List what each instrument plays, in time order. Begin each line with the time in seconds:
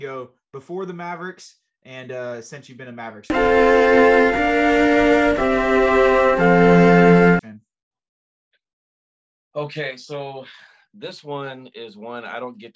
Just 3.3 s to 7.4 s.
3.30 cello C4 F4, viola A4, trumpet F5
4.34 cello A#3 D4, viola A#4
5.36 cello C4, viola G4, trumpet E5
6.37 cello F3, viola A4, trumpet F5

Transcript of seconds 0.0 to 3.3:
go before the mavericks and uh, since you've been a Mavericks